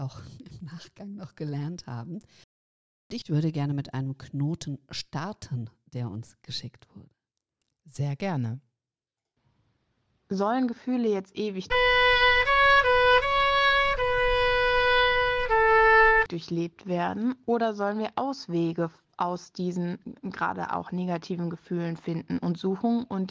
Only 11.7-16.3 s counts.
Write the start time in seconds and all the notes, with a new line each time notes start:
11.70 B4
12.45 C#5
12.83 B4
13.21 C#5
13.97 B4
15.49 A4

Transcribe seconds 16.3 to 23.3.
durchlebt werden oder sollen wir Auswege aus diesen gerade auch negativen Gefühlen finden und suchen und